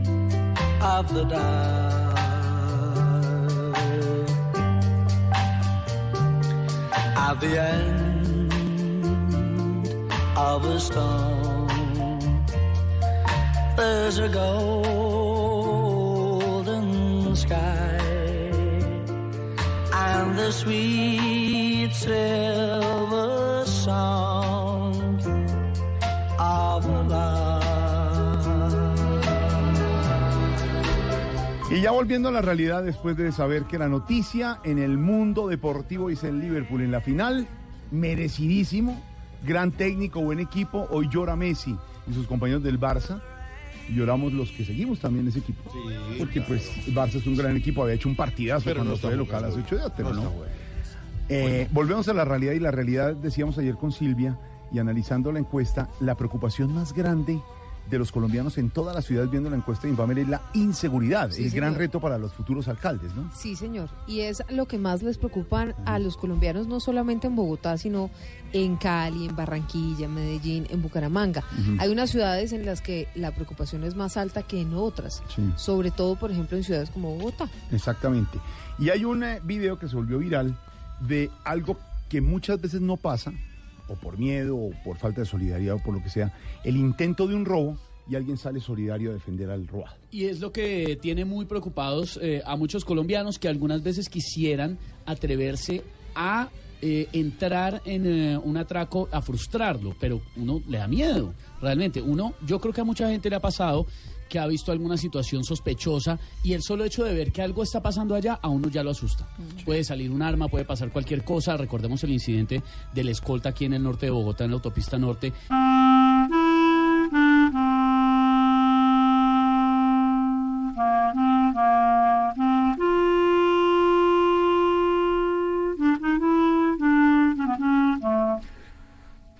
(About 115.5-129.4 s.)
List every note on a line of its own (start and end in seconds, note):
115.50 116.28 C4
116.28 117.09 E4
117.10 117.50 D4
117.51 120.73 C4
120.74 121.13 A#3
121.13 121.53 C4
121.53 122.33 A#3
122.35 122.76 C4
122.77 125.76 F4
125.76 125.96 D4
125.99 126.18 D#4
126.18 126.77 E4
126.77 127.35 D4
127.35 127.45 C#4
127.46 127.56 B3
127.57 127.98 C#4
127.99 128.39 A3